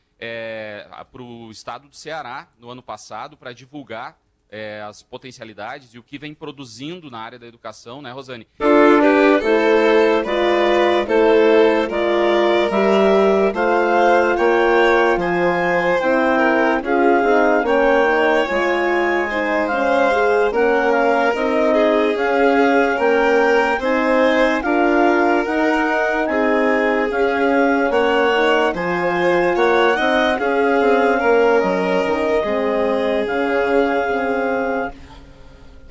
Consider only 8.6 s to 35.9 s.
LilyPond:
<<
  \new Staff \with { instrumentName = "clarinet" } { \time 4/4 \tempo 4 = 73 a'8 b'8 c''4 d''4 c''4 | d''4 e''4 f''4 g''4 | gis''4 g''4 f''4 g''4 | gis''4. f''4 fis''8 f''8 dis''8~ |
dis''8 f''4 g''4 gis''4 f''8~ | f''8 fis''4 gis''4 f''4 fis''8~ | fis''8 gis''4 fis''4 f''4. | dis''2 f''2 | }
  \new Staff \with { instrumentName = "violin" } { \time 4/4 f'8 g'8 a'4 b'4 a'4 | ais'2 c''4 cis''4 | c''4. ais'8 gis'4 cis''4~ | cis''4 c''4. ais'4. |
gis'4. ais'4 c''4 ais'8~ | ais'4. gis'2 cis''8~ | cis''8 c''4 cis''8 dis''8 gis'4 ais'8~ | ais'4 gis'2. | }
  \new Staff \with { instrumentName = "horn" } { \time 4/4 d'4 e'4 f'4 e'4 | f'4 g'4 f'2~ | f'4 e'4 f'8 dis'8 cis'8 dis'8 | f'4 dis'8 cis'8 gis'8 cis'4 dis'8~ |
dis'8 cis'2 dis'4 f'8~ | f'8 dis'2 cis'4. | dis'8 f'4. dis'8 cis'4.~ | cis'4 c'4 cis'4 c'4 | }
  \new Staff \with { instrumentName = "bassoon" } { \time 4/4 d'4 a4 gis4 a4 | gis4 g4 a4 ais4 | f4 c'4 cis'8 c'8 ais4 | gis2~ gis8 ais4 c'8~ |
c'8 cis'4 ais4 c'4 d'8~ | d'8 dis'4 c'4 cis'4 ais8~ | ais8 f4 ais8 c'8 cis'8 c'8 ais8 | fis8 dis8 gis4 cis2 | }
>>